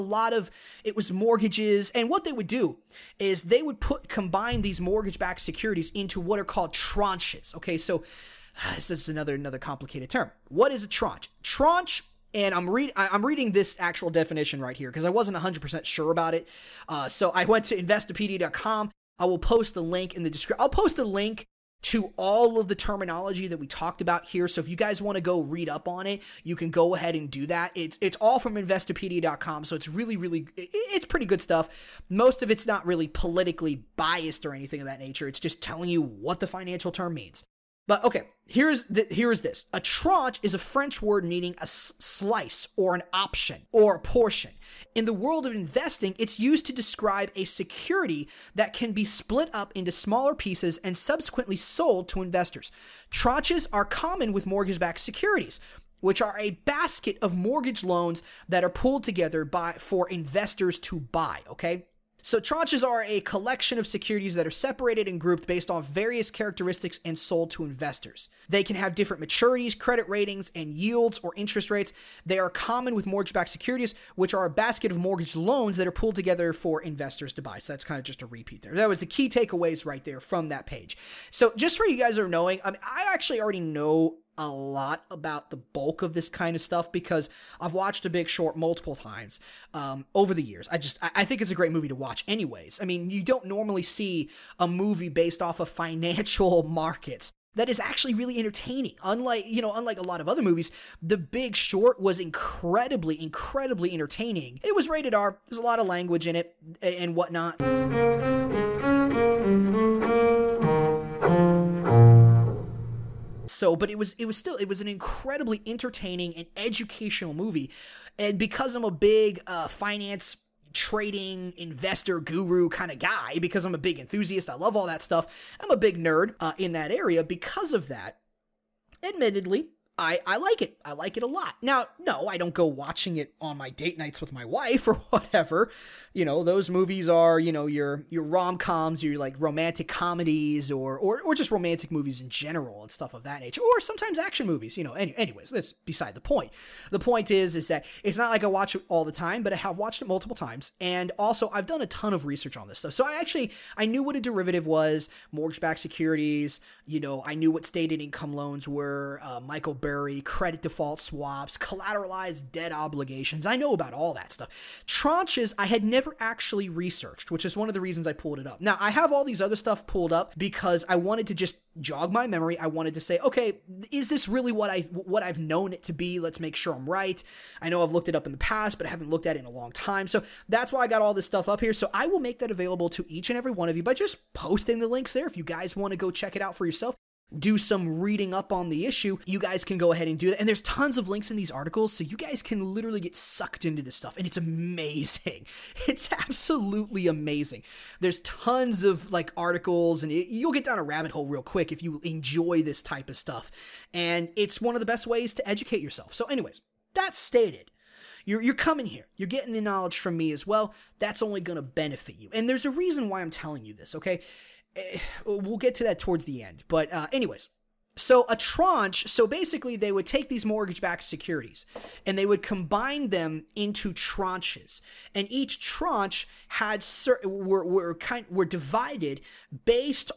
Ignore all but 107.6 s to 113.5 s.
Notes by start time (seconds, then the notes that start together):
107.60 C4
107.91 A#3
108.20 C4
108.52 G#3
108.80 C#4
109.12 A#3
109.42 G3
109.72 A3
110.04 A#3
110.62 D#3
111.26 F3
111.88 A#2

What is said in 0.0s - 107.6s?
lot of, it was mortgages. And what they would do is they would put, combine these mortgage backed securities into what are called tranches. Okay. So this is another, another complicated term. What is a tranche? Tranche and I'm read I'm reading this actual definition right here because I wasn't 100% sure about it. Uh, so I went to investopedia.com. I will post the link in the description. I'll post a link to all of the terminology that we talked about here. So if you guys want to go read up on it, you can go ahead and do that. It's it's all from investopedia.com, so it's really really it's pretty good stuff. Most of it's not really politically biased or anything of that nature. It's just telling you what the financial term means. But okay, here's the, here's this. A tranche is a French word meaning a s- slice or an option or a portion. In the world of investing, it's used to describe a security that can be split up into smaller pieces and subsequently sold to investors. Tranches are common with mortgage-backed securities which are a basket of mortgage loans that are pulled together by for investors to buy, okay? So tranches are a collection of securities that are separated and grouped based on various characteristics and sold to investors. They can have different maturities, credit ratings, and yields or interest rates. They are common with mortgage-backed securities, which are a basket of mortgage loans that are pulled together for investors to buy. So that's kind of just a repeat there. That was the key takeaways right there from that page. So just for you guys are knowing, I, mean, I actually already know a lot about the bulk of this kind of stuff because I've watched A Big Short multiple times um, over the years. I just I think it's a great movie to watch, anyways. I mean, you don't normally see a movie based off of financial markets that is actually really entertaining. Unlike, you know, unlike a lot of other movies, The Big Short was incredibly, incredibly entertaining. It was rated R. There's a lot of language in it and whatnot.